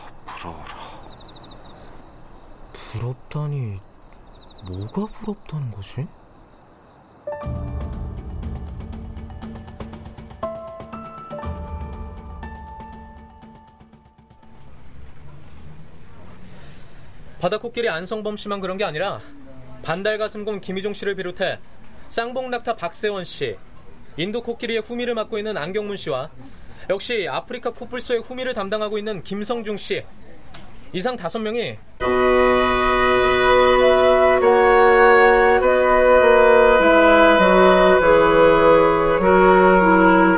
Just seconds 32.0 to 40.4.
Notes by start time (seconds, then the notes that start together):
32.00 B2 F#4 B4 D#5
33.21 B3
33.79 E5
34.40 A#3 C#5 F#5
35.60 B3 B4 D#5
36.21 A#3
36.79 G#3 E4 E5
37.38 F#3 F#4 D#5
38.00 E3 G#4 C#5
39.19 F#3 F#4 A#4
39.81 E4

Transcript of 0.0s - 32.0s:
부러워라. 부럽다니 뭐가 부럽다는 거지? 바다 코끼리 안성범 씨만 그런 게 아니라 반달가슴곰 김희종 씨를 비롯해 쌍봉낙타 박세원 씨, 인도 코끼리의 후미를 맡고 있는 안경문 씨와 역시 아프리카 코뿔소의 후미를 담당하고 있는 김성중 씨 이상 다섯 명이